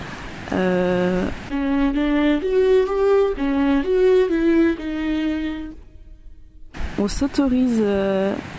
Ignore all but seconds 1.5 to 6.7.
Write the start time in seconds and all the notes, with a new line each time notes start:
1.50 C#4
1.94 D4
2.42 F#4
2.86 G4
3.37 C#4
3.83 F#4
4.29 E4
4.77 D#4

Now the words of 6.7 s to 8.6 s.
on s'autorise euh,